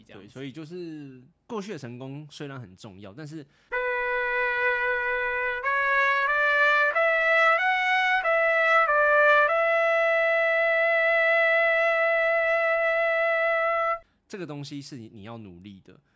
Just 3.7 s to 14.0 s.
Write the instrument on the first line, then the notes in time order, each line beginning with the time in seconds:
trumpet
3.71 B4
5.63 C#5
6.27 D5
6.94 E5
7.58 F#5
8.23 E5
8.87 D5
9.48 E5